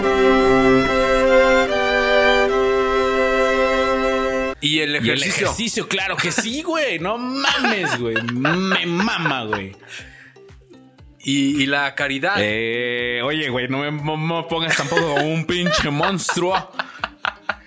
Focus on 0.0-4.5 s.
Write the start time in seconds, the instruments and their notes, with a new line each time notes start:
0.00 viola C4, cello C4, violin G4 E5
0.43 cello C3
0.87 cello C4, viola G4, violin C5
1.26 violin F5
1.66 cello B3, violin D5 G5
2.48 cello C4, violin C5 E5